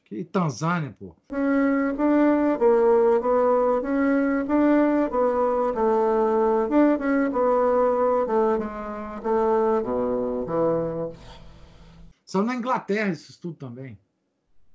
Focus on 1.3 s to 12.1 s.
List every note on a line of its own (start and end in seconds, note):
1.30 1.93 C#4
1.97 2.58 D4
2.58 3.20 A#3
3.20 3.81 B3
3.81 4.45 C#4
4.47 5.10 D4
5.10 5.73 B3
5.74 6.69 A3
6.69 6.98 D4
6.98 7.30 C#4
7.32 8.26 B3
8.26 8.58 A3
8.58 9.21 G#3
9.23 9.82 A3
9.82 10.46 B2
10.46 11.09 E3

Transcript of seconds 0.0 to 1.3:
Que Tanzânia, pô.